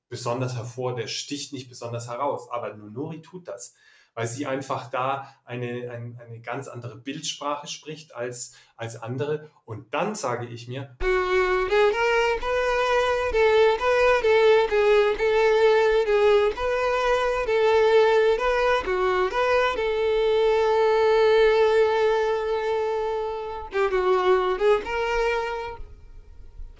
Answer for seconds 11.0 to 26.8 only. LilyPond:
\new Staff \with { instrumentName = "violin" } { \time 4/4 \tempo 4 = 130 fis'4. gis'8 ais'4 b'4~ | b'4 a'4 b'4 a'4 | gis'4 a'2 gis'4 | b'2 a'2 |
b'4 fis'4 b'4 a'4~ | a'1~ | a'2.~ a'8 g'8 | fis'4. gis'8 ais'2 | }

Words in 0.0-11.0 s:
besonders hervor, der sticht nicht besonders heraus. Aber Nunori tut das weil sie einfach da eine, eine, eine ganz andere Bildsprache spricht als, als andere. Und dann sage ich mir,